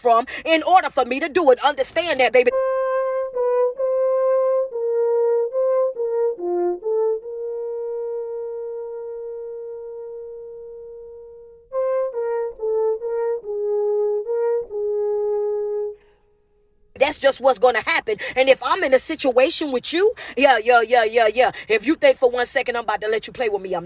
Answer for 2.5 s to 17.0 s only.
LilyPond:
\new Staff \with { instrumentName = "horn" } { \time 4/4 \tempo 4 = 143 c''2 b'4 c''4~ | c''4~ c''16 ais'2 c''8.~ | c''16 ais'4 f'4 a'4 ais'8.~ | ais'1~ |
ais'1~ | ais'2 c''4 ais'4 | a'4 ais'4 gis'2 | ais'4 gis'2. | }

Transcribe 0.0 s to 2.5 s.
from in order for me to do it. Understand that, baby.